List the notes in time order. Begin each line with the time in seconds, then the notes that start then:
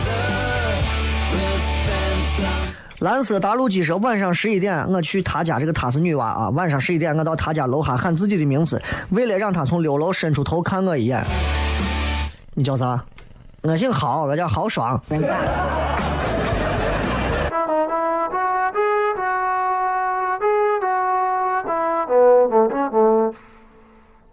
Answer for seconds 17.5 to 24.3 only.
17.50 E4
17.68 D#4
17.88 E4
18.31 F#4
18.74 G#4
19.16 F#4
20.40 G#4
20.81 F#4
21.67 E4
22.07 B3
22.49 A3
22.70 C#4
22.91 A3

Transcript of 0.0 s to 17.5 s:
蓝色大陆鸡说：“晚上十一点，我去他家，这个他是女娃啊。晚上十一点，我到他家楼下喊自己的名字，为了让他从六楼伸出头看我一眼。你叫啥？我姓郝，我叫郝爽。